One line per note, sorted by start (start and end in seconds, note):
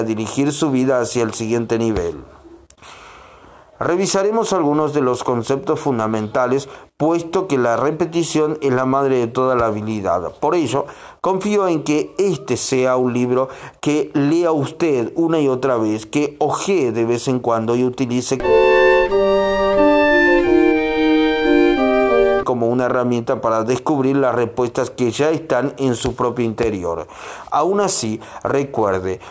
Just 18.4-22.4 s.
18.40 19.08 A3
18.40 19.07 F#4
18.40 19.09 C5
18.40 19.09 A5
19.08 19.75 G3
19.08 20.09 G4
19.08 20.25 D5
19.08 19.76 A#5
19.76 20.43 D4
19.76 20.43 A5
20.10 20.75 F4
20.25 20.42 C5
20.43 21.45 D#4
20.43 21.76 A#4
20.43 22.43 G5
20.75 21.41 D#4
21.44 21.75 D4
21.44 21.77 F4
21.75 22.07 C4
21.75 22.43 G4
21.75 22.09 D#5
22.07 22.41 A#3
22.07 22.43 D5